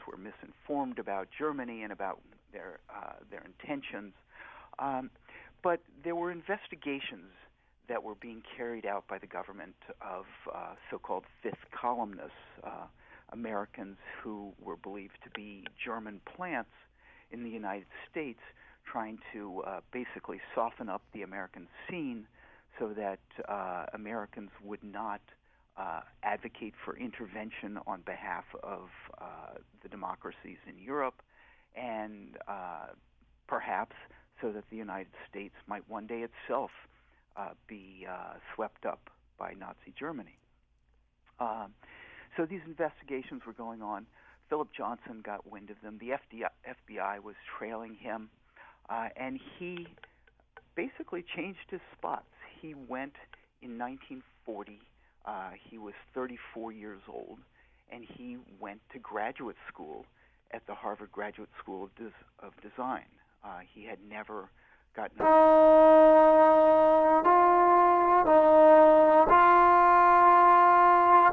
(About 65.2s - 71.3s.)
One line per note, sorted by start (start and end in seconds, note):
65.20 67.23 D#4
67.23 68.25 F4
68.25 69.27 D#4
69.29 71.32 F4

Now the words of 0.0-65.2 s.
were misinformed about Germany and about their uh, their intentions. Um, but there were investigations that were being carried out by the government of uh, so-called fifth columnists. Americans who were believed to be German plants in the United States, trying to uh, basically soften up the American scene so that uh, Americans would not uh, advocate for intervention on behalf of uh, the democracies in Europe, and uh, perhaps so that the United States might one day itself uh, be swept up by Nazi Germany. So these investigations were going on. Philip Johnson got wind of them. The FBI was trailing him, uh, and he basically changed his spots. He went in 1940. Uh, he was 34 years old, and he went to graduate school at the Harvard Graduate School of, Des- of Design. Uh, he had never gotten